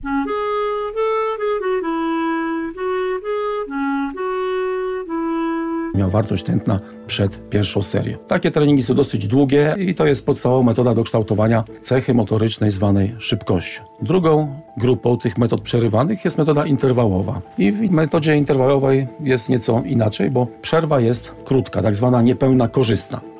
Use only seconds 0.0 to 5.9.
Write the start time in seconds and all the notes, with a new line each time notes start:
0.03 C#4
0.25 G#4
0.93 A4
1.37 G#4
1.60 F#4
1.81 E4
2.74 F#4
3.21 G#4
3.66 C#4
4.13 F#4
5.05 E4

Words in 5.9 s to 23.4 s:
miał wartość tętna przed pierwszą serią. Takie treningi są dosyć długie i to jest podstawowa metoda do kształtowania cechy motorycznej zwanej szybkością. Drugą grupą tych metod przerywanych jest metoda interwałowa. I w metodzie interwałowej jest nieco inaczej, bo przerwa jest krótka, tak zwana niepełna korzystna.